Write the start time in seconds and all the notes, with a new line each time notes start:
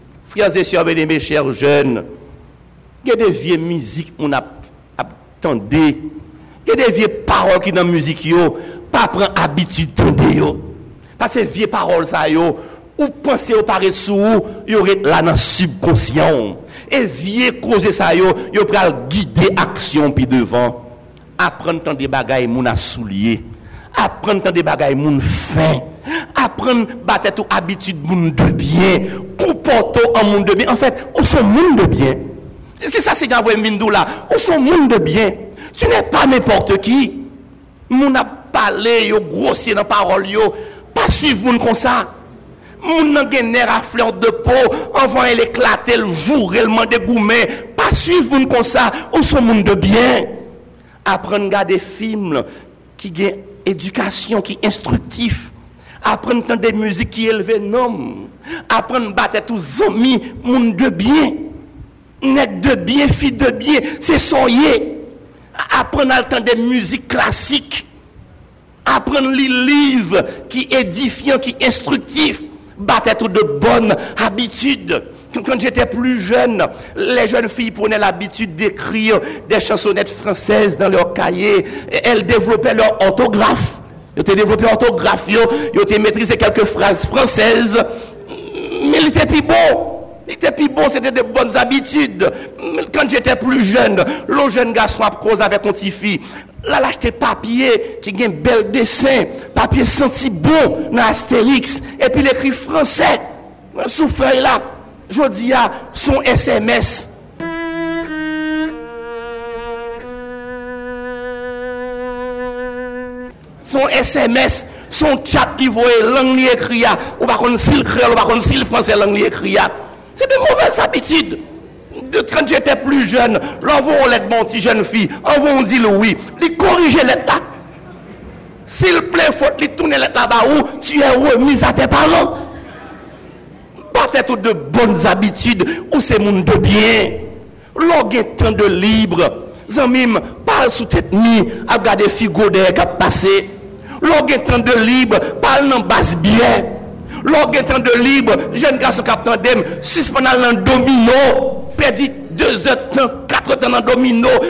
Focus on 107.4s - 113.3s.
107.40 E4
108.06 D#4
108.69 A#3
110.01 B3